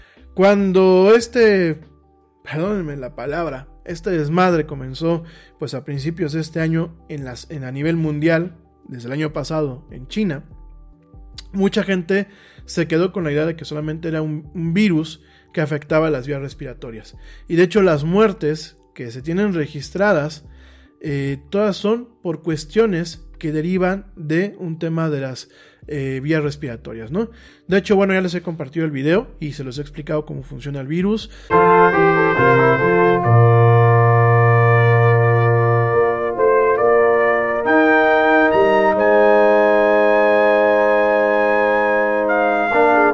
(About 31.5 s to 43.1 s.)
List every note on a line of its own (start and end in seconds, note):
31.50 31.92 F3
31.50 31.92 F4
31.50 31.93 A4
31.50 33.22 C5
31.92 32.35 E3
31.92 32.35 G4
31.92 32.14 G4
32.15 32.36 A4
32.37 32.80 C3
32.37 32.58 F4
32.37 32.78 A#4
32.58 32.79 E4
32.78 33.24 F3
32.78 37.64 F4
32.78 33.21 A4
33.23 35.92 A#2
33.23 36.35 A#4
33.23 36.36 D5
35.92 36.36 A#3
36.35 36.79 A3
36.35 36.78 C5
36.35 36.77 C5
36.77 37.65 A#3
36.77 38.93 A#4
36.77 37.63 D5
37.64 42.71 D#4
37.64 38.51 D#4
37.64 38.51 G5
38.51 38.93 G3
38.51 38.94 A#5
38.93 42.71 G#3
38.93 42.70 C5
38.93 42.28 G#5
42.28 43.13 F5
42.70 43.13 A#3
42.70 43.13 D4
42.70 42.92 A#4
42.93 43.13 G#4